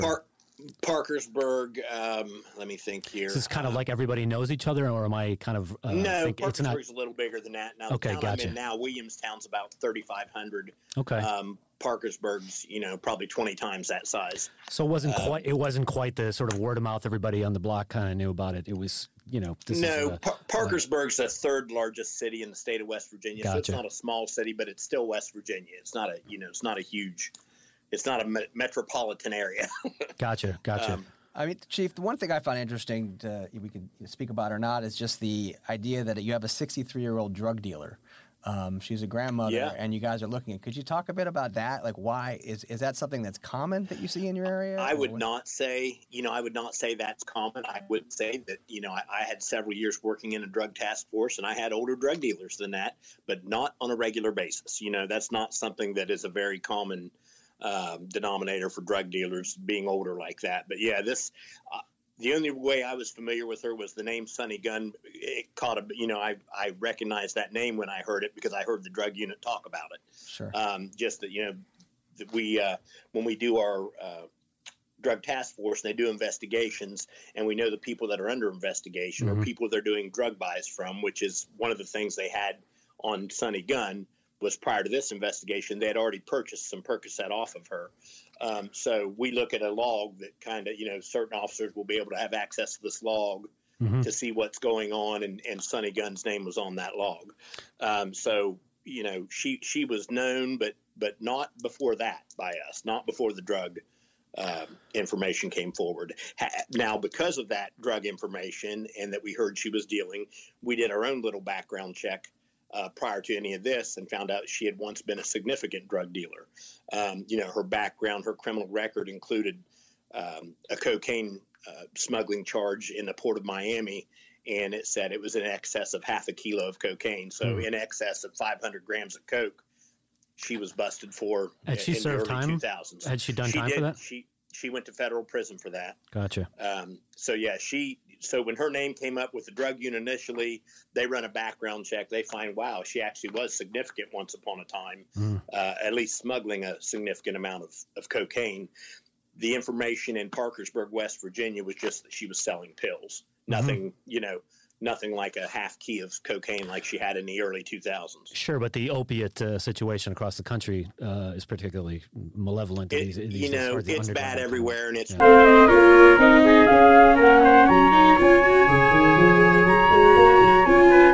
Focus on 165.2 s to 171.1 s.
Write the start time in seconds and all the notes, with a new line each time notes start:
165.20 A3 C4 C5 F5
165.44 D#5
165.67 A#3 F4 A#4 C#5
166.18 C4 D#4 D#5
166.44 G#4
166.66 C#4 F5
167.15 A#3 A#4 F#5
167.44 C5
167.66 F#3 C#5 A#5
167.91 D#4
168.17 C#4 F4 G#5
168.42 F#4
168.68 C#3 G#4
168.90 D#3
169.16 F3
169.65 F#3 A#5
169.90 G#3 F#4
170.15 A#3
170.41 F#3
170.65 C#4 F4 G#5
170.90 B4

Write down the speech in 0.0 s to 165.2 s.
Uh, Par- Parkersburg. Um, let me think here. this is kind of like everybody knows each other, or am I kind of uh, no? Think, Parkersburg's not... a little bigger than that. Now, okay, gotcha. I'm in now Williamstown's about thirty-five hundred. Okay. Um, Parkersburg's, you know, probably twenty times that size. So it wasn't um, quite. It wasn't quite the sort of word of mouth. Everybody on the block kind of knew about it. It was, you know, no. A, Par- Parkersburg's the third largest city in the state of West Virginia. Gotcha. So it's not a small city, but it's still West Virginia. It's not a, you know, it's not a huge. It's not a me- metropolitan area. gotcha. Gotcha. Um, I mean, Chief, the one thing I find interesting, to, we could speak about or not, is just the idea that you have a 63 year old drug dealer um, she's a grandmother, yeah. and you guys are looking at. Could you talk a bit about that? Like, why is is that something that's common that you see in your area? I would not say, you know, I would not say that's common. I would say that, you know, I, I, had several years working in a drug task force, and I had older drug dealers than that, but not on a regular basis. You know, that's not something that is a very common um, denominator for drug dealers being older like that. But yeah, this. Uh, the only way I was familiar with her was the name Sunny Gun. It caught a, you know, I, I recognized that name when I heard it because I heard the drug unit talk about it. Sure. Um, just that, you know, that we, uh, when we do our, uh, drug task force and they do investigations and we know the people that are under investigation Mhm. or people they're doing drug buys from which is one of the things they had on Sunny Gun was prior to this investigation they had already purchased some Percocet off of her um, so we look at a log that kind of you know certain officers will be able to have access to this log Mhm. to see what's going on and, and Sunny Gun's name was on that log um, so you know she she was known but but not before that by us not before the drug um, information came forward. Ha- now, because of that drug information and that we heard she was dealing, we did our own little background check uh, prior to any of this and found out she had once been a significant drug dealer. Um, you know, her background, her criminal record included um, a cocaine uh, smuggling charge in the port of Miami. And it said it was in excess of half a kilo of cocaine. So, Hmm. in excess of 500 grams of coke, she was busted for Had she in the served early time? 2000s. Had she done she time for that? She she went to federal prison for that. Gotcha. Um, so yeah, she. So when her name came up with the drug unit initially, they run a background check. They find wow, she actually was significant once upon a time, Mm. uh, at least smuggling a significant amount of, of cocaine. The information in Parkersburg, West Virginia, was just that she was selling pills. Nothing, you know, nothing like a half key of cocaine like she had in the early 2000s. Sure, but the opiate uh, situation across the country uh, is particularly malevolent. It- these, these you know, it's bad everywhere, and it's Yeah.